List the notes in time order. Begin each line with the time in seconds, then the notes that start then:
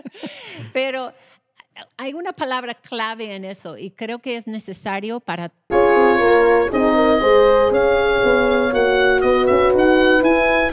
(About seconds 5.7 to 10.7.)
5.70 C#4 F4 G#4 C#5
5.95 C4
6.18 A#3 A#4
6.69 C4 D#4 G#4 D#5
6.95 A#4
7.20 G#3 G#4 C5
7.70 C#4 C#5 F5
8.23 B3
8.72 A#3 F#4 F#5
9.21 B3 B4 D#5
9.46 C#4 E5
9.74 D#4 F#5
10.21 E4 G#5